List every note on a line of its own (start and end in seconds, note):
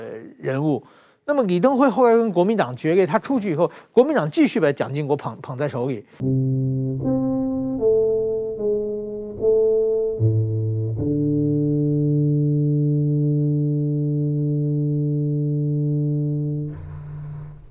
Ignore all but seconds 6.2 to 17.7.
6.20 6.99 C3
7.03 7.78 C4
7.78 8.57 A3
8.57 9.36 G#3
9.40 10.18 A3
10.18 10.97 A2
10.98 16.70 D3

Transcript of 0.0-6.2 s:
人物。那么李登辉后来跟国民党决裂，他出去以后，国民党继续把蒋经国捧捧在手里，